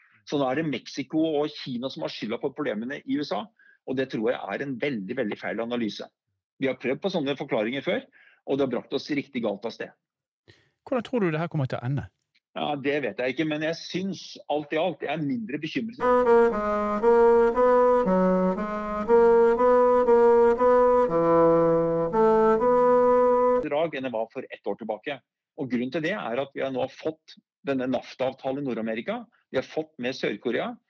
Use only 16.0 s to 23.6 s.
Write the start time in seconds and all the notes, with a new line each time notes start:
16.00 B3
16.24 A#3
16.51 G#3
17.01 A#3
17.54 B3
18.05 F#3
18.55 G#3
19.06 A#3
19.56 B3
20.05 A#3
20.56 B3
21.08 E3
22.11 A3
22.58 B3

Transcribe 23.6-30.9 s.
i dag enn jeg var for ett år tilbake. Og Grunnen til det er at vi har nå fått denne NAFTA-avtalen i Nord-Amerika. Vi har fått med Sør-Korea.